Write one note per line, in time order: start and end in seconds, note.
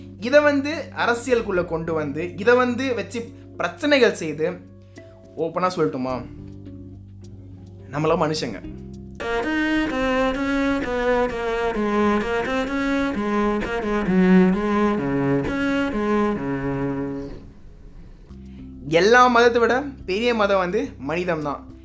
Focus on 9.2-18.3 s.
9.20 9.43 A#3
9.43 9.89 D#4
9.90 10.35 C4
10.35 10.81 C#4
10.84 11.29 B3
11.29 11.75 A#3
11.75 12.21 G#3
12.21 12.44 A#3
12.45 12.67 C4
12.67 13.13 C#4
13.14 13.61 G#3
13.64 13.82 A#3
13.82 14.05 G#3
14.07 14.53 F#3
14.53 14.98 G#3
14.98 15.44 C#3
15.47 15.92 C#4
15.92 16.36 G#3
16.36 17.28 C#3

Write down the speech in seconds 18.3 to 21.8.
எல்லா மதத்தை விட பெரிய மதம் வந்து மனிதம் தான்